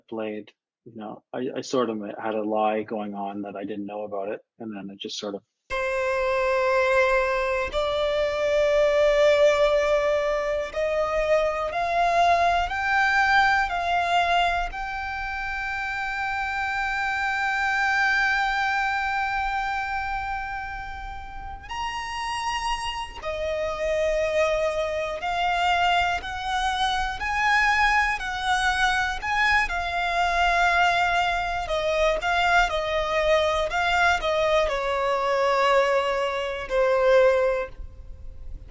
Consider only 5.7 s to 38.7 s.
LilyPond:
\new Staff \with { instrumentName = "violin" } { \time 4/4 \tempo 4 = 60 c''2 d''2~ | d''4 dis''4 f''4 g''4 | f''4 g''2.~ | g''1 |
ais''4. dis''2 f''8~ | f''8 fis''4 gis''4 fis''4 gis''8 | f''2 dis''8 f''8 dis''4 | f''8 dis''8 cis''2 c''4 | }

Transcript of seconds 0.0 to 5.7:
played, you know, I, I sort of had a lie going on that I didn't know about it. And then it just sort of